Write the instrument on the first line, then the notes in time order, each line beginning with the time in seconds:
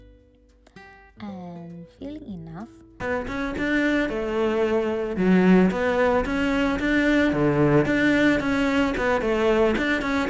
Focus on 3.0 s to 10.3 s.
cello
3.00 B3
3.27 C#4
3.57 D4
4.09 A3
5.16 F#3
5.70 B3
6.25 C#4
6.79 D4
7.32 D3
7.85 D4
8.40 C#4
8.97 B3
9.21 A3
9.77 D4
10.01 C#4